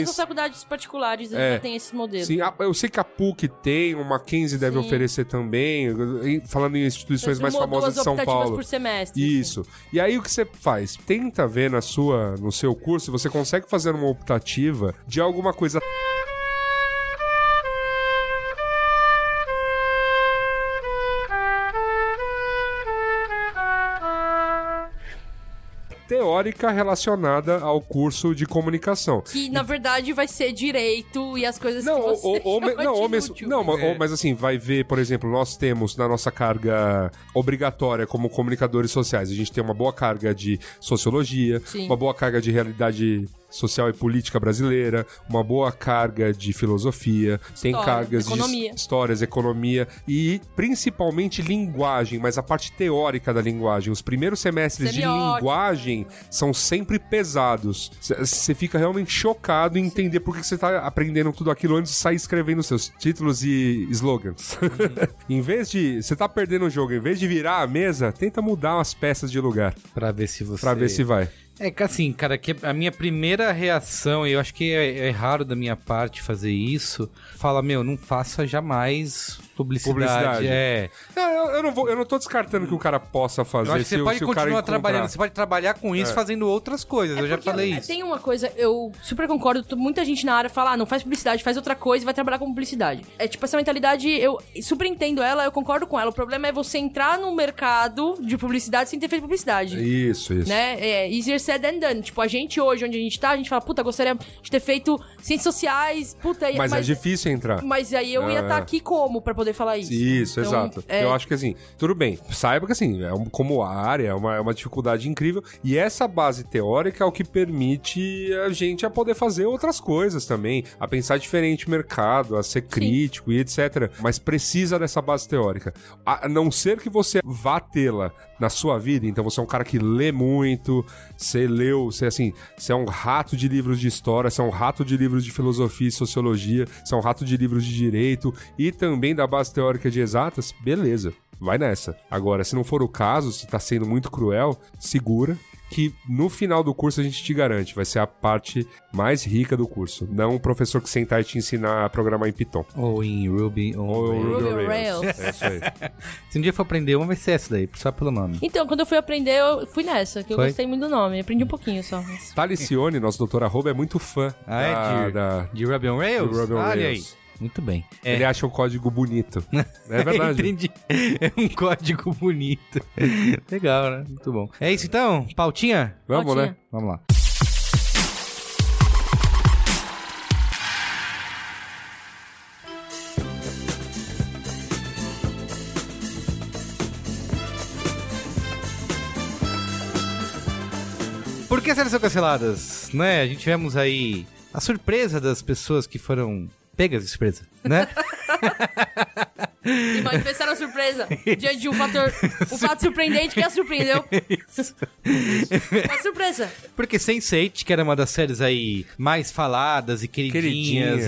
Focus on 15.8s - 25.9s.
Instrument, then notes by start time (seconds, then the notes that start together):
oboe
15.80 C5
16.26 C#5
17.18 D5
17.63 C5
18.56 D5
19.46 C5
20.82 B4
21.29 G4
21.73 A4
22.17 B4
22.85 A4
23.28 G#4
23.55 F#4
23.99 E4